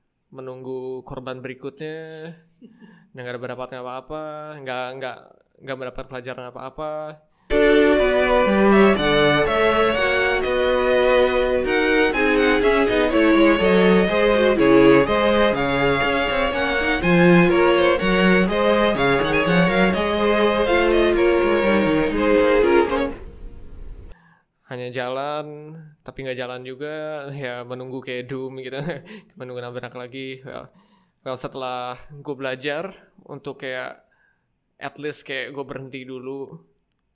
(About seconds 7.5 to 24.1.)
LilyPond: <<
  \new Staff \with { instrumentName = "violin" } { \time 4/4 \tempo 4 = 123 d''2~ d''8 e''8 fis''4 | e''4 fis''4 dis''2~ | dis''8 fis''4 gis''8 fis''8 e''8 dis''8 cis''8~ | cis''8 dis''2 cis''4 dis''8~ |
dis''8 f''2 fis''4 gis''8~ | gis''8 cis''4 fis''4 dis''4 f''8 | fis''16 gis''16 fis''8 f''8 dis''4. f''8 dis''8 | cis''2 c''4 ais'8 c''16 cis''16 | }
  \new Staff \with { instrumentName = "violin" } { \time 4/4 a'4 b'4. cis''8 d''4 | cis''2 b'2~ | b'8 ais'4 gis'2 cis''8~ | cis''4. c''4 gis'4 c''8~ |
c''8 cis''2. c''8~ | c''8 ais'8 c''8 cis''4 c''4 cis''8~ | cis''2 c''2 | ais'2 gis'2 | }
  \new Staff \with { instrumentName = "viola" } { \time 4/4 fis'2 g'4 a'4~ | a'4 fis'2.~ | fis'4. dis'4 cis'8 dis'8 e'8~ | e'8 a'4 gis'8 fis'8 e'4 gis'8~ |
gis'2~ gis'8 cis'8 dis'8 f'8~ | f'4. ais'4 gis'4.~ | gis'4 ais'8 gis'4. f'4~ | f'4 dis'2 f'8 cis'8 | }
  \new Staff \with { instrumentName = "cello" } { \time 4/4 d'4 b4 g4 d4 | a4 ais4 b2~ | b8 dis'4 c'4 cis'8 b8 a8 | gis8 fis4 gis4 cis4 gis8~ |
gis8 cis4 cis'8 c'8 ais4 f8~ | f8 ais4 fis4 gis4 cis8 | dis8 f8 fis8 gis4. a4 | ais8 gis8 g8 dis8 gis8 ais8 cis'8 ais8 | }
>>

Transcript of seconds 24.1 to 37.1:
hanya jalan tapi nggak jalan juga ya menunggu kayak doom gitu. Menunggu nabrak lagi well, well setelah gue belajar untuk kayak at least kayak gue berhenti dulu.